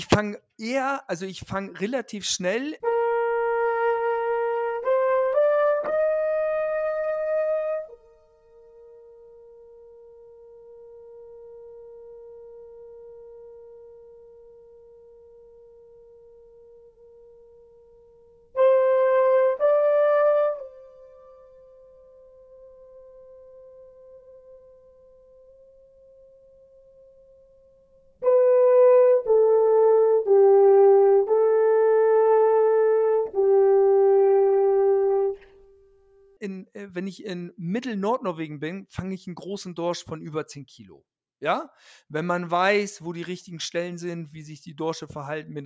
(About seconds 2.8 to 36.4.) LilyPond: \new Staff \with { instrumentName = "horn" } { \time 4/4 \tempo 4 = 59 ais'2 c''8 d''8 dis''4~ | dis''4 ais'2.~ | ais'1~ | ais'2.~ ais'8 c''8~ |
c''8 d''4 c''2~ c''8~ | c''1~ | c''4 b'4 a'4 g'4 | a'2 g'2 | }